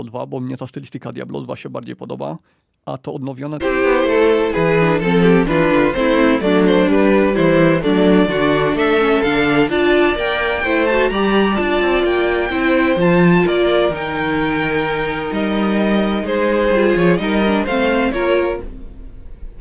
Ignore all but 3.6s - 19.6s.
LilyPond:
<<
  \new Staff \with { instrumentName = "violin" } { \time 4/4 \tempo 4 = 128 c''2 b'4 a'4 | b'4 c''4 d''8 c''8 b'4 | c''4 d''2 e''4 | f''4 a''4 g''4. a''8 |
ais''4 a''4 g''2 | a''4 d''4 g''2~ | g''4 dis''2 c''4~ | c''8 cis''8 dis''4 f''4 cis''4 | }
  \new Staff \with { instrumentName = "violin" } { \time 4/4 g'4 a'4 gis'4 a'8 g'8 | f'4 e'4 d'2 | e'4 d'4 fis'4 a'4~ | a'4 d''2 c''4 |
d''2. c''4~ | c''4 ais'2.~ | ais'2. gis'4~ | gis'4 ais'4 c''4 ais'4 | }
  \new Staff \with { instrumentName = "viola" } { \time 4/4 e'2~ e'8 d'8 c'4 | d'4 c'4 a4 g4~ | g4 a4 d'4. cis'8 | d'4 f'4 ais'4 e'8 fis'8 |
g'4 f'2 e'4 | f'2 dis'2~ | dis'1 | f'4 dis'8 d'8 c'4 f'4 | }
  \new Staff \with { instrumentName = "cello" } { \time 4/4 c'8 b8 a4 e4 f4 | e8 d8 a4 fis4 g4 | e4 fis4 d4 a4 | d4 d'4 ais4 a4 |
g4 d'8 c'8 ais4 c'4 | f4 ais4 dis2~ | dis4 g2 gis4 | g8 f8 g4 a4 ais4 | }
>>